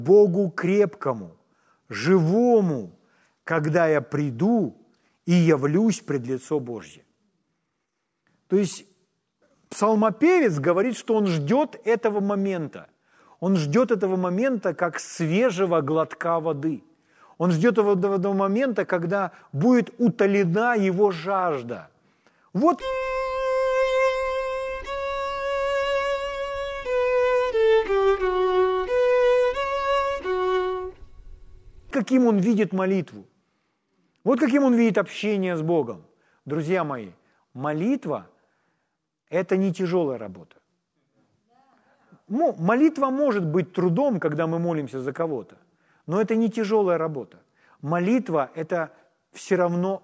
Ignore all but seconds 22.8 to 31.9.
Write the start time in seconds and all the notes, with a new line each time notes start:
22.80 C5
24.85 C#5
26.85 B4
27.52 A4
27.87 G4
28.20 F#4
28.87 B4
29.53 C#5
30.23 F#4